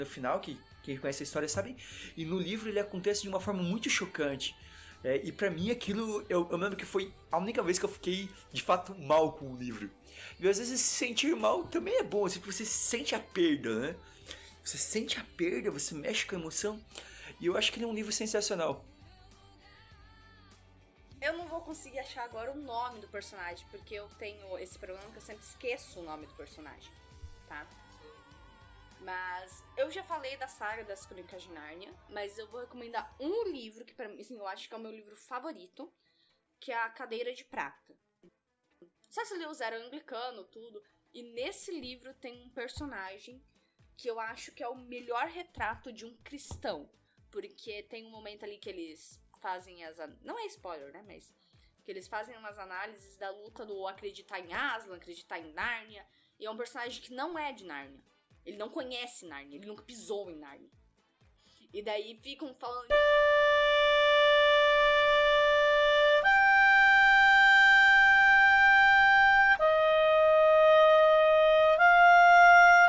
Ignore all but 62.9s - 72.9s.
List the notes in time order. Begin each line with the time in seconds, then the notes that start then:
62.90 D5
66.23 G5
69.58 D#5
71.77 F5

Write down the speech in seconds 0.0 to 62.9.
No final, que quem conhece a história sabe. E no livro ele acontece de uma forma muito chocante. É, e pra mim aquilo, eu, eu lembro que foi a única vez que eu fiquei de fato mal com o livro. E às vezes se sentir mal também é bom, assim, porque você sente a perda, né? Você sente a perda, você mexe com a emoção. E eu acho que ele é um livro sensacional. Eu não vou conseguir achar agora o nome do personagem, porque eu tenho esse problema que eu sempre esqueço o nome do personagem, tá? Mas eu já falei da saga das Crônicas de Nárnia, mas eu vou recomendar um livro que para mim, assim, eu acho que é o meu livro favorito, que é A Cadeira de Prata. C.S. Lewis era anglicano, tudo, e nesse livro tem um personagem que eu acho que é o melhor retrato de um cristão, porque tem um momento ali que eles fazem as não é spoiler, né, mas que eles fazem umas análises da luta do acreditar em Aslan, acreditar em Nárnia, e é um personagem que não é de Nárnia. Ele não conhece Nárnia, ele nunca pisou em Nárnia. E daí ficam falando.